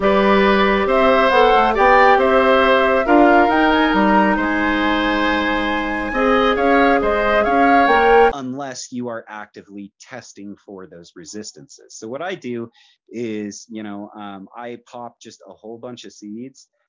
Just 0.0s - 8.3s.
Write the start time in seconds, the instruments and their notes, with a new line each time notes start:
0.00 bassoon G3, clarinet G4, oboe B4, flute D5
0.86 bassoon C4, oboe C5, flute E5
1.29 bassoon B3, clarinet A4, flute F#5
1.55 bassoon A3
1.74 bassoon B3, clarinet G4, oboe D5, flute G5
2.16 bassoon C4, oboe C5, flute E5
3.05 bassoon D4, clarinet F4, oboe A#4, flute F5
3.48 bassoon D#4, clarinet D#4, flute G5
3.72 flute G#5
3.92 bassoon G3, flute A#5
4.36 bassoon G#3, oboe C5, flute G#5
6.12 bassoon C4, clarinet G#4, oboe D#5
6.56 bassoon C#4, oboe C#5, flute F5
7.01 bassoon G#3, oboe C5, flute D#5
7.44 bassoon C#4, oboe C#5, flute F5
7.87 bassoon A#3, clarinet A#4, flute G5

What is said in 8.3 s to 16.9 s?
unless you are actively testing for those resistances. So what I do is, you know, um, I pop just a whole bunch of seeds,